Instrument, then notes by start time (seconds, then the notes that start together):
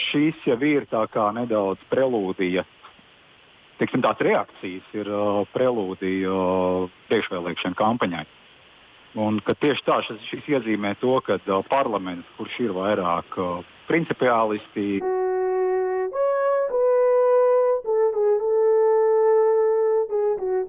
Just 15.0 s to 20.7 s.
horn
15.00 F#4
16.12 C#5
16.70 B4
17.85 A4
18.13 G#4
18.39 A4
20.09 G#4
20.38 F#4